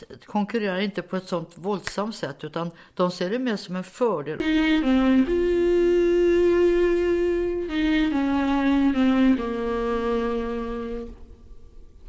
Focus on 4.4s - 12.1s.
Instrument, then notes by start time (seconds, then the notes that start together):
viola
4.40 D#4
4.82 C4
5.27 F4
7.69 D#4
8.11 C#4
8.94 C4
9.37 A#3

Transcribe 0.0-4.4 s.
konkurrerar inte på ett sånt våldsamt sätt utan de ser det mer som en fördel